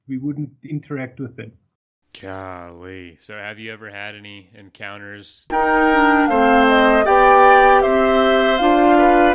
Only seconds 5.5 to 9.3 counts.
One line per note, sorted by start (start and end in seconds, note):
5.50 6.27 D#4
5.50 5.92 D#4
5.50 6.28 A#4
5.50 6.26 G5
5.92 6.30 D4
6.26 7.04 A3
6.26 7.04 C4
6.26 7.05 C5
6.26 6.65 F5
6.67 7.05 D#5
7.04 7.83 B3
7.04 8.57 G4
7.04 7.82 D5
7.04 7.81 G5
7.81 8.59 C4
7.81 8.97 C5
7.81 8.57 E5
8.57 9.35 D4
8.57 9.35 F4
8.57 9.34 F5
8.97 9.35 B4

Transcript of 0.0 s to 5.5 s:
we wouldn't interact with them. Golly. So have you ever had any encounters